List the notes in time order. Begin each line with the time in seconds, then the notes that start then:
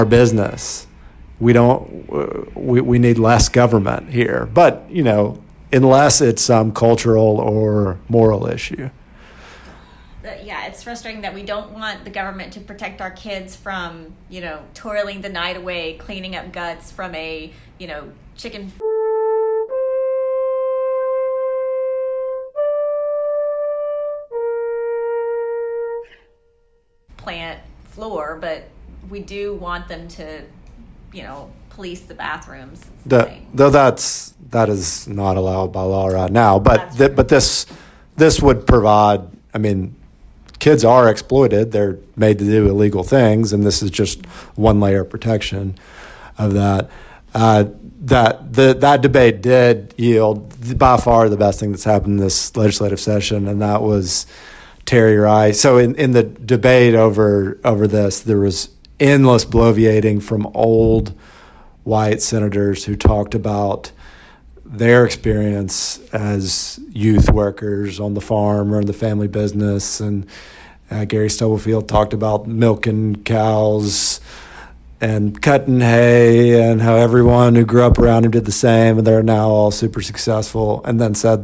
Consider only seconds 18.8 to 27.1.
18.80 A4
19.69 C5
22.54 D5
24.31 A#4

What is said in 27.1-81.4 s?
plant floor, but we do want them to, you know, police the bathrooms. The, though that's that is not allowed by law right now, but th- but this this would provide. I mean, kids are exploited; they're made to do illegal things, and this is just one layer of protection of that. Uh, that the that debate did yield by far the best thing that's happened this legislative session, and that was Terry Rice. So in, in the debate over over this, there was endless bloviating from old white senators who talked about their experience as youth workers on the farm or in the family business. And uh, Gary Stubblefield talked about milking cows and cutting hay and how everyone who grew up around him did the same and they're now all super successful. And then said